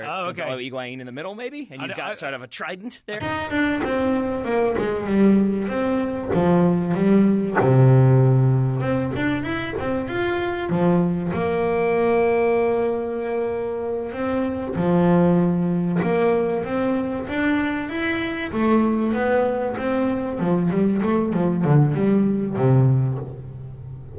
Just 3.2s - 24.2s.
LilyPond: \new Staff \with { instrumentName = "double bass" } { \time 4/4 \tempo 4 = 96 dis'8 d'8 c'4 ais8 gis8 g4 | c'4 f4 g4 c4~ | c4 c'8 d'8 e'8 c'8 f'4 | f4 ais2.~ |
ais4. c'4 f4.~ | f8 ais4 c'4 d'4 e'8~ | e'8 a4 b4 c'4 f8 | g8 a8 f8 d8 g4 c4 | }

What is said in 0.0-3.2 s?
Oh, okay. Gonzalo Higuain in the middle, maybe, and you've got I- sort of a trident there.